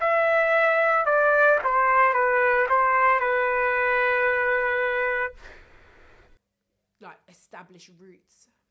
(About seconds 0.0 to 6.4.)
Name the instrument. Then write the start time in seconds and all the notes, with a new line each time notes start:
trumpet
0.00 E5
1.05 D5
1.64 C5
2.13 B4
2.69 C5
3.19 B4